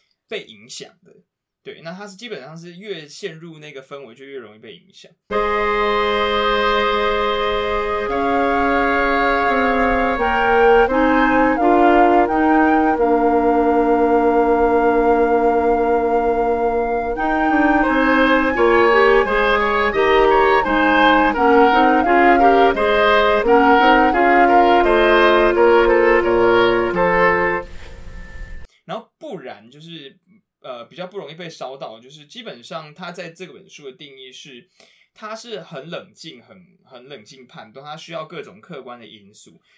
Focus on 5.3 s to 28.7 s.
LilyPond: <<
  \new Staff \with { instrumentName = "flute" } { \time 4/4 \tempo 4 = 86 dis''1 | f''2. g''4 | gis''4 f''4 g''4 f''4~ | f''1~ |
f''4 g''4 gis''2~ | gis''4 ais''4 gis''4 fis''4 | f''4 dis''4 fis''4 f''4 | dis''4 cis''8 c''8 cis''4 c''4 | }
  \new Staff \with { instrumentName = "oboe" } { \time 4/4 c''1 | cis''1 | c''4 ais'2.~ | ais'1~ |
ais'2 c''4 cis''4 | c''8 cis''8 dis''8 cis''8 c''4 ais'4 | gis'8 ais'8 c''4 ais'4 gis'8 ais'8 | c''4 ais'8 a'8 ais'4 a'4 | }
  \new Staff \with { instrumentName = "clarinet" } { \time 4/4 gis'1~ | gis'2. ais'4 | dis'4 f'4 dis'4 d'4~ | d'1~ |
d'4 dis'2 f'8 g'8 | gis'4 g'4 dis'4 cis'8 dis'8 | f'8 g'8 gis'4 cis'8 dis'8 f'4~ | f'1 | }
  \new Staff \with { instrumentName = "bassoon" } { \time 4/4 gis1 | cis'2 c'4 ais4 | c'4 d'4 dis'4 ais4~ | ais1~ |
ais4 dis'8 d'8 c'4 ais4 | gis4 dis4 gis4 ais8 c'8 | cis'4 gis4 ais8 c'8 cis'4 | a4 ais4 ais,4 f4 | }
>>